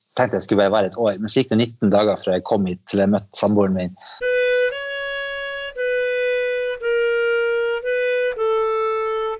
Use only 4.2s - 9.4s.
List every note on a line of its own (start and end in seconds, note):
4.21 4.71 B4
4.71 5.74 C#5
5.75 6.79 B4
6.80 7.82 A#4
7.82 8.34 B4
8.35 9.39 A4